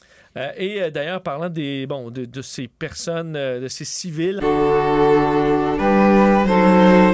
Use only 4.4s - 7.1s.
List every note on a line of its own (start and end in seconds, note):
4.40 5.79 D3
4.40 6.45 D4
4.40 5.77 F#4
4.40 5.77 A4
5.77 6.44 G3
5.77 6.46 G4
5.77 6.46 B4
6.44 7.13 F#3
6.44 7.13 D#4
6.44 7.13 A4
6.44 7.13 C5